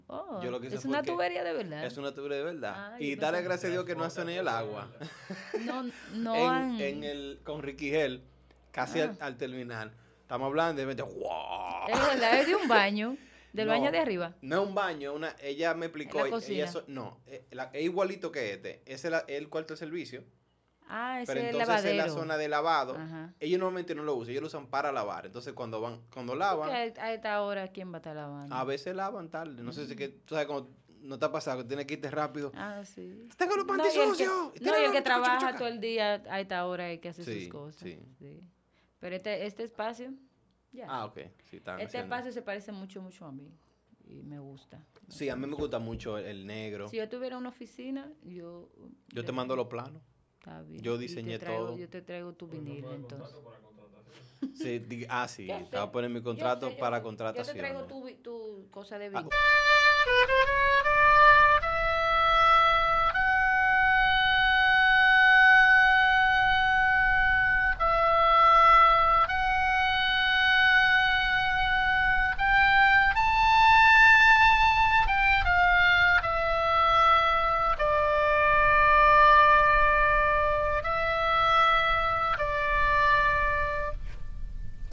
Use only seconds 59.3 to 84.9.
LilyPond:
\new Staff \with { instrumentName = "oboe" } { \time 4/4 \tempo 4 = 78 d''4 b'16 c''16 cis''8 d''4 e''4~ | e''4 fis''2.~ | fis''2. e''4~ | e''4 fis''2.~ |
fis''4 g''4 a''2~ | a''8 g''8 f''4 e''2 | d''1 | e''2 d''2 | }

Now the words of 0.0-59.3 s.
oh, Yo lo que es una tubería de verdad. Es una tubería de verdad. Ah, y dale gracias a Dios que no hace ni el agua. No, no en, han- en el, con Ricky Gel, casi Ah. al, al terminar, estamos hablando de repente, ¡wow! Es verdad, es de un baño, del No, baño de arriba. No es un baño, una, ella me explicó. la ella no, eh, la- es igualito que este. Ese es el cuarto de servicio. Ah, ese pero es entonces es lavadero. la zona de lavado. Ajá. Ellos normalmente no lo usan, ellos lo usan para lavar. Entonces cuando van, cuando lavan, Porque a esta hora, ¿quién va a estar lavando? a veces lavan tarde. No sé si que, tú sabes, cuando no te ha pasado que tienes que irte rápido. Ah, sí. Tengo los No, panties y el que- sucios. No, y el que chaca, trabaja chaca. todo el día a esta hora hay que hacer Sí, sus cosas. sí. sí. Pero este, este espacio, ya. Ah, ok. Sí, estaban este haciendo. espacio se parece mucho, mucho a mí. Y me gusta. Sí, a mí me gusta mucho el, el negro. Si yo tuviera una oficina, yo... Yo te mando los planos. Está bien. yo diseñé traigo- todo. Yo te traigo tu vinil, entonces. Sí, di- ah, sí. Voy a poner mi yo contrato sé, yo para contratación. Yo te traigo tu, cosa de Ah, vinilo.